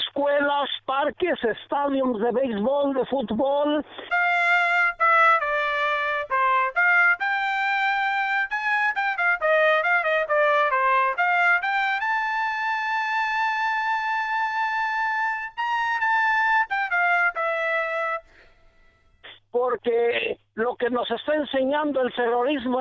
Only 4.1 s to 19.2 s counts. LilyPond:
\new Staff \with { instrumentName = "trumpet" } { \time 4/4 \tempo 4 = 136 f''2 e''4 d''4~ | d''4 c''4 f''4 g''4~ | g''2 gis''4 g''8 f''8 | dis''4 f''8 dis''8 d''4 c''4 |
f''4 g''4 a''2~ | a''1~ | a''2 ais''4 a''4~ | a''8 g''8 f''4 e''2 | }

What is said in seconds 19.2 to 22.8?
porque lo que nos está enseñando el terrorismo